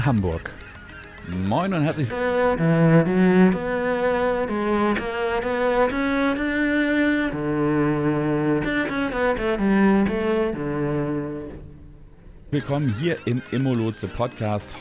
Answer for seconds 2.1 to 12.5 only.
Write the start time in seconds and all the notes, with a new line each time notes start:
2.10 B3
2.58 E3
3.06 F#3
3.52 B3
4.48 G#3
4.98 A#3
5.42 B3
5.90 C#4
6.36 D4
7.32 D3
8.64 D4
8.89 C#4
9.12 B3
9.37 A3
9.58 G3
10.08 A3
10.53 D3